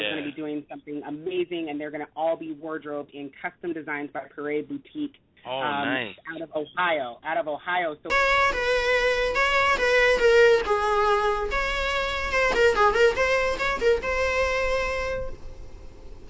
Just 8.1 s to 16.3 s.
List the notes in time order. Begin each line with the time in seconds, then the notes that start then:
8.10 C#5
8.52 B4
9.35 C#5
9.78 B4
10.19 A#4
10.65 G#4
11.51 C#5
12.32 C5
12.54 A#4
12.75 G#4
12.94 A#4
13.16 C5
13.58 C#5
13.80 A#4
14.02 C5